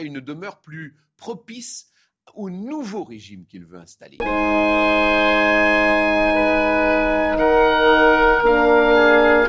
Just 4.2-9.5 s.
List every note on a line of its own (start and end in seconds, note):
4.20 7.37 G#3
4.20 8.42 D#4
4.20 6.34 C5
4.20 7.36 G#5
6.34 7.38 B4
7.37 8.41 D#3
7.37 8.95 A#4
7.37 8.43 F#5
8.41 9.47 A#3
8.41 9.48 D4
8.41 9.49 F5
8.95 9.47 G#4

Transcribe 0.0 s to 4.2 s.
une demeure plus propice au nouveau régime qu'il veut installer.